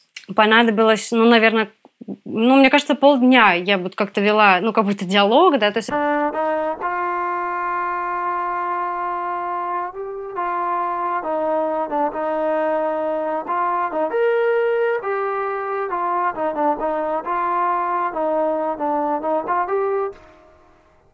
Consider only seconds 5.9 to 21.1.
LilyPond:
\new Staff \with { instrumentName = "trombone" } { \time 4/4 \tempo 4 = 135 d'4 dis'4 f'2~ | f'1~ | f'4 g'4 f'2 | dis'4. d'8 dis'2~ |
dis'4 f'4 dis'8 ais'4.~ | ais'8 g'2 f'4 dis'8 | d'8 dis'4 f'2 dis'8~ | dis'4 d'4 dis'8 f'8 g'4 | }